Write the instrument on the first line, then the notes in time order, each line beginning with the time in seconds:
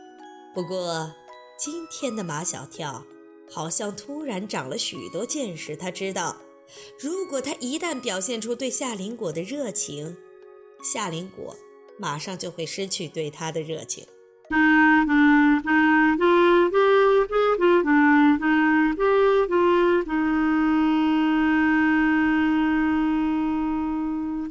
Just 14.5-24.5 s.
clarinet
14.50 D#4
15.06 D4
15.64 D#4
16.17 F4
16.70 G4
17.29 G#4
17.57 F4
17.83 D4
18.38 D#4
18.96 G4
19.47 F4
20.06 D#4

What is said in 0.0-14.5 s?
不过，今天的马小跳好像突然长了许多见识。他知道，如果他一旦表现出对夏林果的热情，夏林果马上就会失去对他的热情。